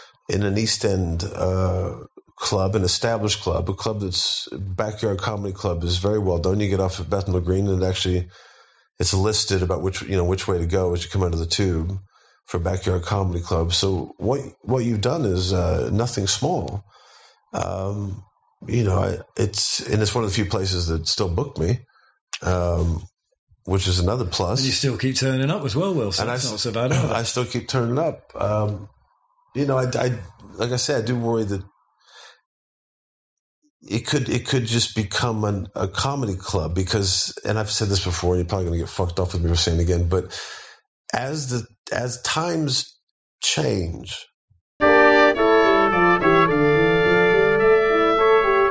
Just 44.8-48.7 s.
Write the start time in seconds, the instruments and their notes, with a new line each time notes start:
44.80 tuba A#3, horn D4, trumpet G4, oboe D5
45.34 tuba A3, horn E4, trumpet A4, oboe C#5
45.63 tuba G3
45.91 tuba F3, horn F4, oboe D5
46.20 tuba E3, horn G4, trumpet C#5, oboe E5
46.45 tuba D3, horn A4, trumpet D5, oboe F5
46.74 tuba E3
47.05 tuba F3
47.32 tuba G3
47.59 tuba A3, oboe E5
47.89 horn E4
48.17 horn A4, trumpet C#5
48.43 horn G4